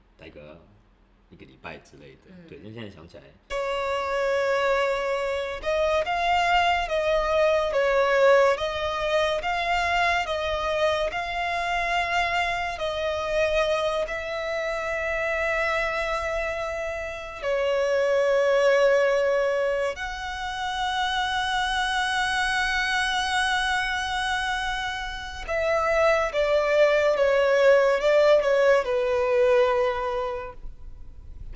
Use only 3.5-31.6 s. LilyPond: \new Staff \with { instrumentName = "violin" } { \time 4/4 \tempo 4 = 71 cis''2~ cis''8 dis''8 f''4 | dis''4 cis''4 dis''4 f''4 | dis''4 f''2 dis''4~ | dis''8 e''2.~ e''8~ |
e''8 cis''2. fis''8~ | fis''1~ | fis''2 e''4 d''4 | cis''4 d''8 cis''8 b'2 | }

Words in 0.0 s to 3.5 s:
待个一个礼拜之类的。嗯、对，但现在想起来，